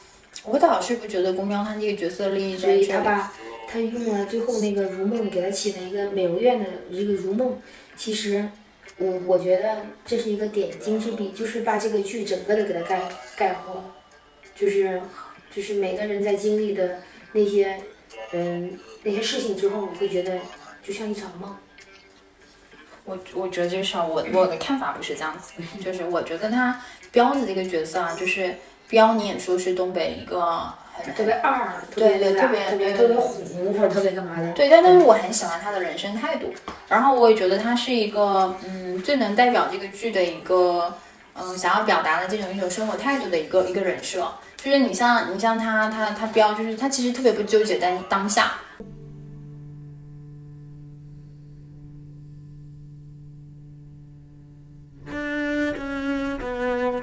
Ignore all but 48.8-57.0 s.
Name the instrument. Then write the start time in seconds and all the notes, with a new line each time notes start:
cello
48.80 D3
55.11 D4
55.76 C#4
56.40 B3